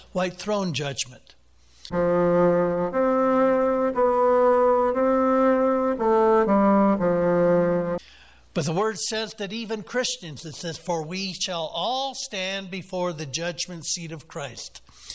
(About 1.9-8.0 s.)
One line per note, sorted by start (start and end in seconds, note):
1.91 2.91 F3
2.91 3.93 C4
3.94 4.93 B3
4.93 5.95 C4
5.99 6.46 A3
6.46 6.97 G3
6.99 7.98 F3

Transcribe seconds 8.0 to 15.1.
But the word says that even Christians, it says, For we shall all stand before the judgment seat of Christ.